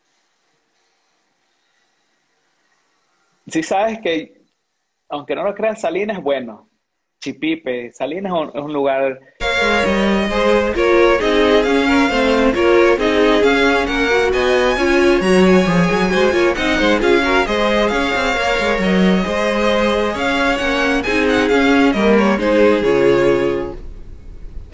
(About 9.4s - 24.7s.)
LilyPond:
<<
  \new Staff \with { instrumentName = "violin" } { \time 4/4 \tempo 4 = 134 f''4 dis''2 cis''4 | dis''4 f''2 cis''4 | dis''4 f''4 fis''4 gis''4~ | gis''4 ais''8 gis''2~ gis''8 |
fis''4 f''4 dis''4 f''4~ | f''4 dis''2. | f''4 fis''4 gis''8 fis''8 f''4 | dis''8 cis''8 c''4 cis''2 | }
  \new Staff \with { instrumentName = "violin" } { \time 4/4 cis''2 c''4 ais'4 | gis'4. ais'8 c''4 ais'4 | gis'2 ais'4 dis''4 | cis''2. c''8 cis''8 |
dis''8 c''8 gis'8 ais'8 c''4 cis''4~ | cis''2 c''2 | cis''2 gis'2 | ais'4 gis'2. | }
  \new Staff \with { instrumentName = "viola" } { \time 4/4 ais'2 gis'4 f'4 | dis'4 cis'4 c'4 f'4 | dis'4 cis'4. fis'4. | f'4 fis'4 gis'4 fis'8 f'8 |
dis'4 f'8 fis'8 gis'2 | ais'2 gis'2~ | gis'4 cis'4 dis'4 cis'4 | ais4 dis'4 f'2 | }
  \new Staff \with { instrumentName = "cello" } { \time 4/4 ais8 gis8 g4 gis4 ais4 | c'4 cis'4 a4 ais4 | c'4 cis'4 ais4 b4 | cis'4 fis4 f8 fis8 gis8 ais8 |
c'8 gis8 cis'4 gis4 cis'8 c'8 | ais8 gis8 fis4 gis2 | cis'4 ais4 c'4 cis'4 | g4 gis4 cis2 | }
>>